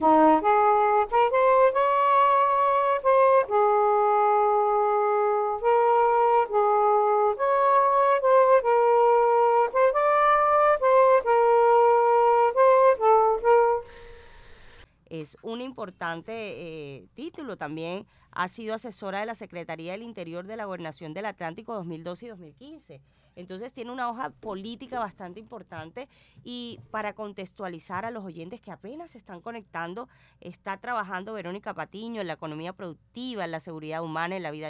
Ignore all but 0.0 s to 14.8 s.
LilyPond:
\new Staff \with { instrumentName = "saxophone" } { \time 4/4 \tempo 4 = 139 dis'4 gis'4. ais'8 c''4 | cis''2. c''4 | gis'1~ | gis'4 ais'2 gis'4~ |
gis'4 cis''2 c''4 | ais'2~ ais'8 c''8 d''4~ | d''4 c''4 ais'2~ | ais'4 c''4 a'4 ais'4 | }